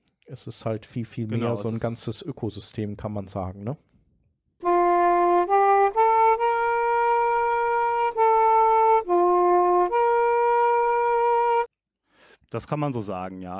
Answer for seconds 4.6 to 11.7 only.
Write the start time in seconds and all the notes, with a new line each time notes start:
4.62 F4
5.46 G4
5.94 A4
6.37 A#4
8.14 A4
9.04 F4
9.89 A#4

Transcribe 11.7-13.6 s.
Das kann man so sagen ja.